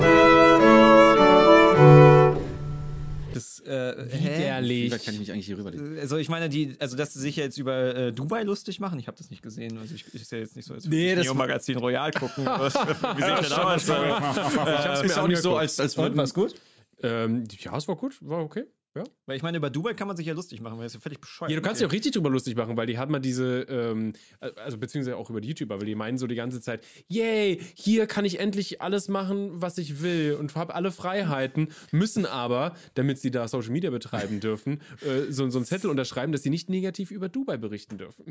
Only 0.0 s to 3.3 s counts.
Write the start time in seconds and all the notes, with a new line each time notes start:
0.00 G#3 E4 B4 E5
0.59 A3 A4 C#5
1.14 F#3 D4 D5
1.43 E4
1.75 D3 F#4 B4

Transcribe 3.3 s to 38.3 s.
Das, äh? Widerlich. Wie kann ich mich eigentlich hier rüberlegen? Also ich meine, die, also dass sie sich ja jetzt über äh, Dubai lustig machen, ich habe das nicht gesehen. Also ich, ich ist ja jetzt nicht so, als würde Nee, ich das- Magazin Royal gucken. Was, wie sehe ich denn aus? Ich hab's Ist auch nicht so, als, als würden, was gut? Ähm, ja, es war gut, war okay. Ja. Weil ich meine, über Dubai kann man sich ja lustig machen, weil es ist ja völlig bescheuert. Ja, du kannst dich auch richtig drüber lustig machen, weil die hat mal diese, ähm, also beziehungsweise auch über die YouTuber, weil die meinen so die ganze Zeit, yay, hier kann ich endlich alles machen, was ich will und habe alle Freiheiten, müssen aber, damit sie da Social Media betreiben dürfen, äh, so, so einen Zettel unterschreiben, dass sie nicht negativ über Dubai berichten dürfen.